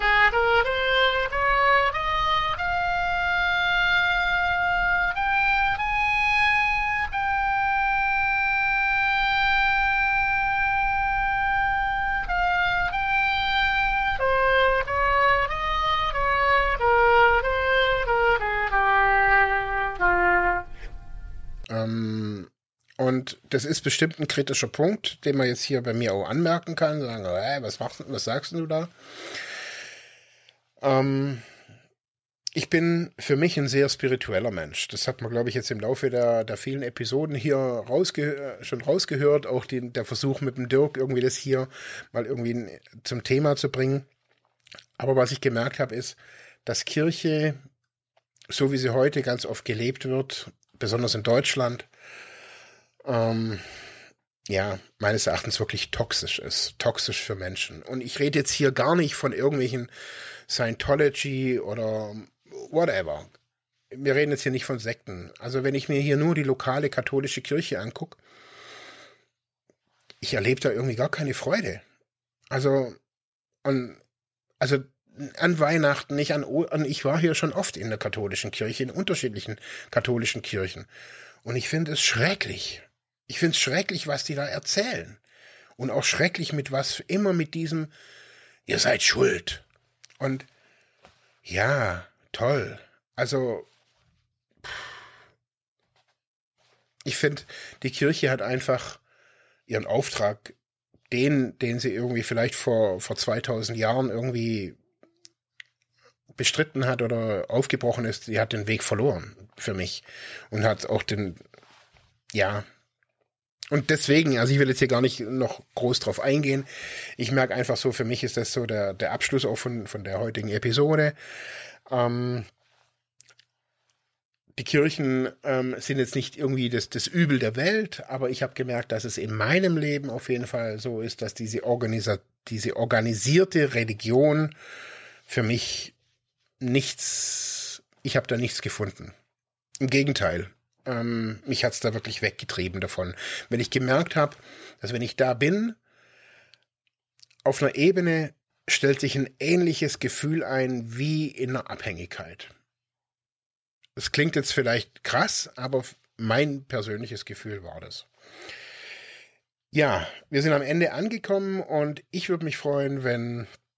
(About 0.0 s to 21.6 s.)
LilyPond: \new Staff \with { instrumentName = "oboe" } { \time 4/4 \tempo 4 = 93 gis'8 ais'8 c''4 cis''4 dis''4 | f''1 | g''4 gis''2 g''4~ | g''1~ |
g''2. f''4 | g''2 c''4 cis''4 | dis''4 cis''4 ais'4 c''4 | ais'8 gis'8 g'2 f'4 | }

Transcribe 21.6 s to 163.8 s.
Ähm, und das ist bestimmt ein kritischer Punkt, den man jetzt hier bei mir auch anmerken kann. Sagen, hey, was machst, was sagst du da? Ähm, ich bin für mich ein sehr spiritueller Mensch. Das hat man, glaube ich, jetzt im Laufe der, der vielen Episoden hier rausge schon rausgehört. Auch die, der Versuch mit dem Dirk, irgendwie das hier mal irgendwie zum Thema zu bringen. Aber was ich gemerkt habe, ist, dass Kirche, so wie sie heute ganz oft gelebt wird, besonders in Deutschland, ähm, ja, meines Erachtens wirklich toxisch ist, toxisch für Menschen. Und ich rede jetzt hier gar nicht von irgendwelchen Scientology oder whatever. Wir reden jetzt hier nicht von Sekten. Also wenn ich mir hier nur die lokale katholische Kirche angucke, ich erlebe da irgendwie gar keine Freude. Also, und, also an Weihnachten, nicht an, und ich war hier schon oft in der katholischen Kirche, in unterschiedlichen katholischen Kirchen. Und ich finde es schrecklich. Ich finde es schrecklich, was die da erzählen. Und auch schrecklich mit was, immer mit diesem, ihr seid schuld. Und ja, toll. Also, Ich finde, die Kirche hat einfach ihren Auftrag, den, den sie irgendwie vielleicht vor, vor 2000 Jahren irgendwie bestritten hat oder aufgebrochen ist, die hat den Weg verloren für mich und hat auch den, ja, und deswegen, also ich will jetzt hier gar nicht noch groß drauf eingehen. Ich merke einfach so, für mich ist das so der, der Abschluss auch von, von der heutigen Episode. Ähm, die Kirchen ähm, sind jetzt nicht irgendwie das, das Übel der Welt, aber ich habe gemerkt, dass es in meinem Leben auf jeden Fall so ist, dass diese, Organisa diese organisierte Religion für mich nichts, ich habe da nichts gefunden. Im Gegenteil, ähm, mich hat's da wirklich weggetrieben davon. Wenn ich gemerkt habe, dass wenn ich da bin, auf einer Ebene stellt sich ein ähnliches Gefühl ein wie in einer Abhängigkeit. Es klingt jetzt vielleicht krass, aber mein persönliches Gefühl war das. Ja, wir sind am Ende angekommen und ich würde mich freuen, wenn